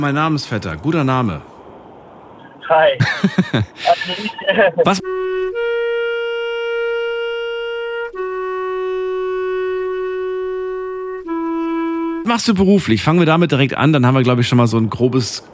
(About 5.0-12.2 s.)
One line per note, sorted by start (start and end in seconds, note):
5.00 5.51 F#4
5.51 8.10 A#4
8.13 11.23 F#4
11.24 12.25 E4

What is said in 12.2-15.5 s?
machst du beruflich? Fangen wir damit direkt an, dann haben wir, glaube ich, schon mal so ein grobes